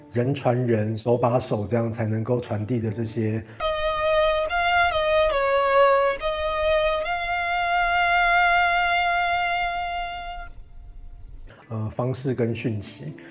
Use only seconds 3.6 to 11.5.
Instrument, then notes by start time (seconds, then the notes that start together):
violin
3.60 D#5
4.49 F5
4.91 D#5
5.31 C#5
6.20 D#5
7.04 F5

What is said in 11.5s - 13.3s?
呃方式跟讯息。